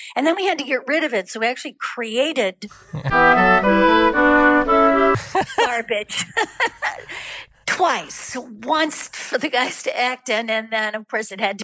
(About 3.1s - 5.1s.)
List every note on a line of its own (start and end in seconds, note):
3.10 3.36 E3
3.10 3.64 B3
3.10 3.35 G4
3.10 3.63 E5
3.35 3.61 F#3
3.35 3.61 A4
3.61 3.85 G3
3.61 4.13 E4
3.61 4.12 B4
3.85 4.11 A3
4.12 4.65 B3
4.12 4.65 D4
4.12 4.64 F#4
4.12 4.64 D5
4.65 5.15 C#4
4.65 5.15 E4
4.65 4.91 A4
4.65 5.15 E5
4.92 5.15 G4